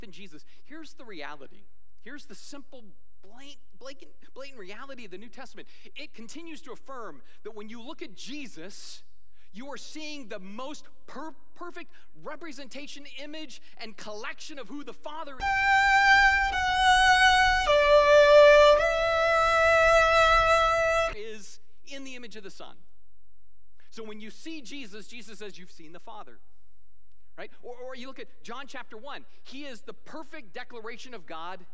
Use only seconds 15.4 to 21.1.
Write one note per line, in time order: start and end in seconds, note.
15.40 16.52 G5
16.52 17.66 F#5
17.66 18.78 D5
18.78 21.09 E5